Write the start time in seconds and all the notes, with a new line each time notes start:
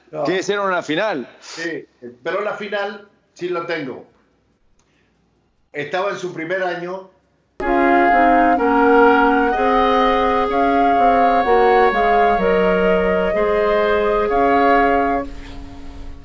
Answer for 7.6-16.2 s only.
7.60 C#4 F4 G#4 F5
8.12 C4 D#4
8.55 A#3 C#4 A#4 F#5
9.51 C4 G#4 D#5
10.48 C#4 C#5 F5
10.97 C4
11.42 A#3 F#4 F#5
11.91 G#3 G#4 F5
12.37 F#3 A#4 D#5
13.33 G#3 G#4 C5
14.27 C#4 C#5 F5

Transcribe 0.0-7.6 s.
No. Tiene que ser una final. Sí, pero la final sí lo tengo. Estaba en su primer año,